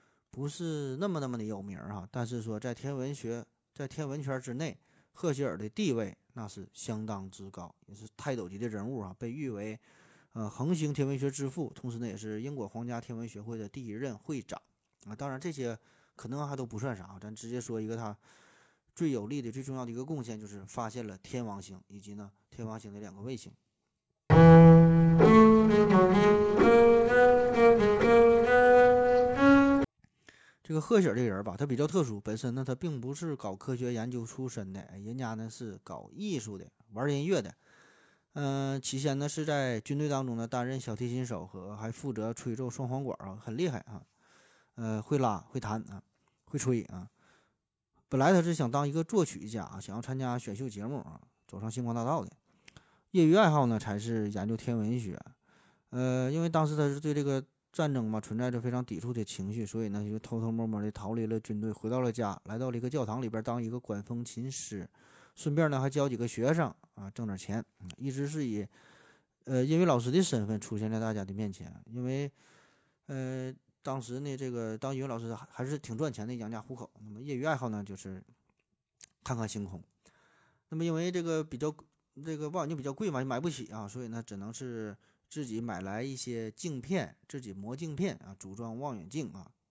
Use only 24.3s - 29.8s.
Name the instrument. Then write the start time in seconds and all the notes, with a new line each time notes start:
double bass
24.30 E3
25.23 A3
25.69 G#3
25.91 F#3
26.12 G#3
26.62 A#3
27.07 B3
27.54 A#3
27.78 G#3
28.03 A#3
28.45 B3
29.36 C#4